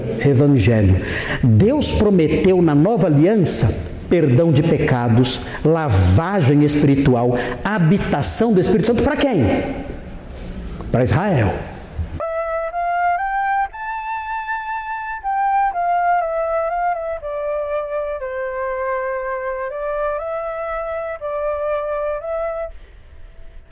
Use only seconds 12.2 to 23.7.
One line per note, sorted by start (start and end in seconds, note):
12.20 12.70 E5
12.71 13.17 F5
13.17 13.67 G5
13.72 15.22 A5
15.22 15.72 G5
15.72 16.21 F5
16.21 16.69 E5
16.69 16.94 F5
16.94 17.19 E5
17.21 18.20 D5
18.20 19.70 C5
19.70 20.18 D5
20.18 21.18 E5
21.20 22.20 D5
22.20 22.70 E5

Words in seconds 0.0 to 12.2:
Evangelho. Deus prometeu na nova aliança perdão de pecados, lavagem espiritual, habitação do Espírito Santo para quem? Para Israel.